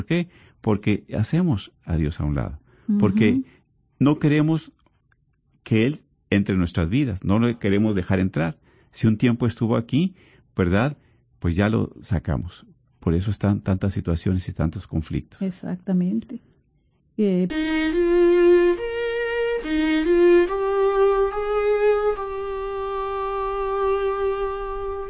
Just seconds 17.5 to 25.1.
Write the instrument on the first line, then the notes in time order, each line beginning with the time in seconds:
viola
17.50 D#4
17.92 F4
18.77 A#4
19.64 D#4
20.05 F4
20.48 G4
21.31 G#4
22.16 G4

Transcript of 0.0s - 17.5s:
qué? Porque hacemos a Dios a un lado. Porque no queremos que Él entre en nuestras vidas, no lo queremos dejar entrar. Si un tiempo estuvo aquí, ¿verdad? Pues ya lo sacamos. Por eso están tantas situaciones y tantos conflictos. Exactamente. Eh,